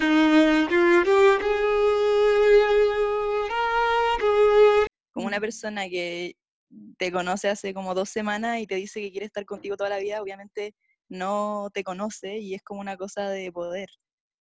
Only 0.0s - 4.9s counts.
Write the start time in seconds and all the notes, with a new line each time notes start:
0.00 D#4
0.70 F4
1.04 G4
1.41 G#4
3.49 A#4
4.20 G#4